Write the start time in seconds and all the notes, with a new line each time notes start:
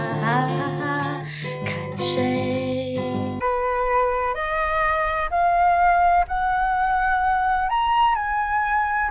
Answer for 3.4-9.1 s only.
3.40 B4
4.34 D#5
5.30 F5
6.27 F#5
7.69 A#5
8.15 G#5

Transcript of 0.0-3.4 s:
哈哈！看谁